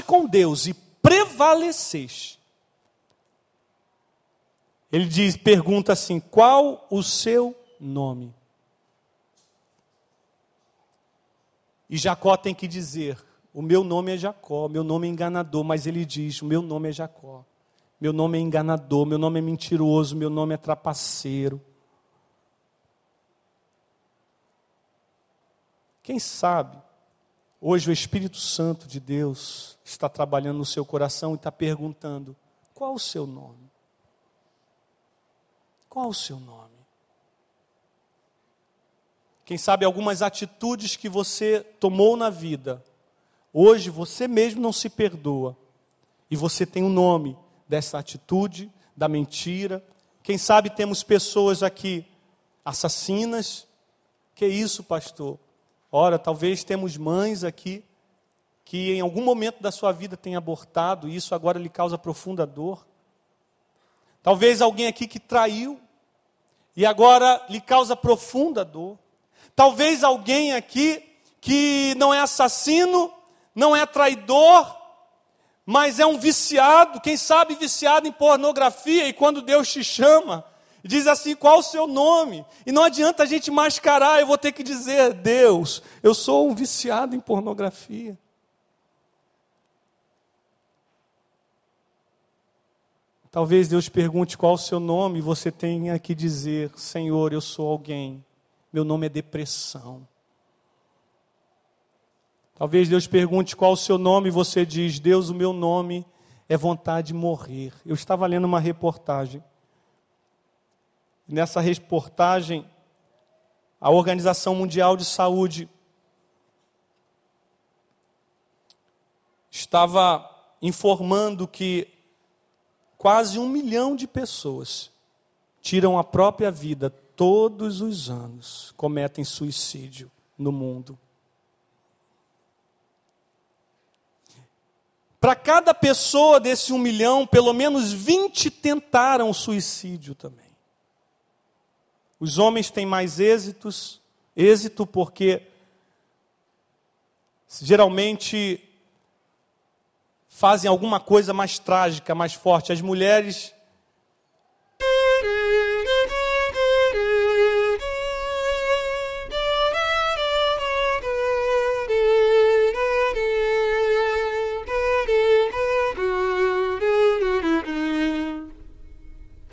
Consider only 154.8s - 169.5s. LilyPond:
\new Staff \with { instrumentName = "violin" } { \time 4/4 \tempo 4 = 140 c''4 gis'4. c''8 cis''4 | c''4 gis'2 cis''4~ | cis''2~ cis''8 d''4 e''8~ | e''8 d''4 cis''4 b'4.~ |
b'8 a'2 b'4 a'8~ | a'2. b'4 | a'4 b'4 fis'2 | gis'4 fis'8 e'8 dis'2 | }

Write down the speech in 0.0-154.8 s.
com Deus e prevaleceste. Ele diz, pergunta assim: qual o seu nome? E Jacó tem que dizer: O meu nome é Jacó, meu nome é enganador, mas ele diz: O meu nome é Jacó. Meu nome é enganador, meu nome é mentiroso, meu nome é trapaceiro. Quem sabe, hoje o Espírito Santo de Deus está trabalhando no seu coração e está perguntando: qual o seu nome? Qual o seu nome? Quem sabe algumas atitudes que você tomou na vida, hoje você mesmo não se perdoa. E você tem o um nome dessa atitude, da mentira. Quem sabe temos pessoas aqui assassinas. Que isso, pastor? Ora, talvez temos mães aqui que em algum momento da sua vida tem abortado e isso agora lhe causa profunda dor. Talvez alguém aqui que traiu e agora lhe causa profunda dor. Talvez alguém aqui que não é assassino, não é traidor, mas é um viciado, quem sabe viciado em pornografia, e quando Deus te chama, diz assim: qual o seu nome? E não adianta a gente mascarar, eu vou ter que dizer: Deus, eu sou um viciado em pornografia. Talvez Deus pergunte qual o seu nome e você tenha que dizer: Senhor, eu sou alguém meu nome é depressão. Talvez Deus pergunte qual o seu nome e você diz: Deus, o meu nome é vontade de morrer. Eu estava lendo uma reportagem. Nessa reportagem, a Organização Mundial de Saúde estava informando que quase um milhão de pessoas tiram a própria vida todos os anos cometem suicídio no mundo. Para cada pessoa desse um milhão, pelo menos 20 tentaram suicídio também. Os homens têm mais êxitos, êxito porque geralmente fazem alguma coisa mais trágica, mais forte. As mulheres